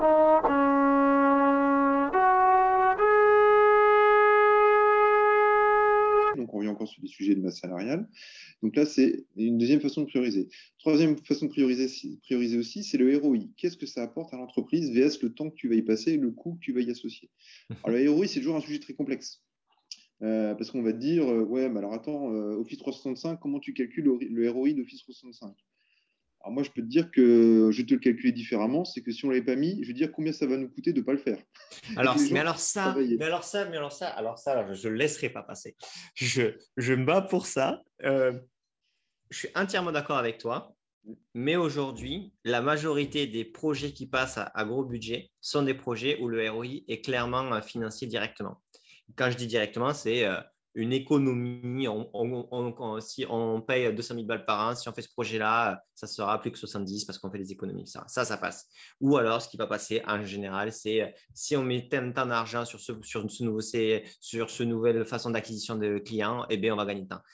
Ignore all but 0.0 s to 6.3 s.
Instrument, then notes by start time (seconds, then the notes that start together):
trombone
0.00 D#4
0.47 C#4
2.12 F#4
2.98 G#4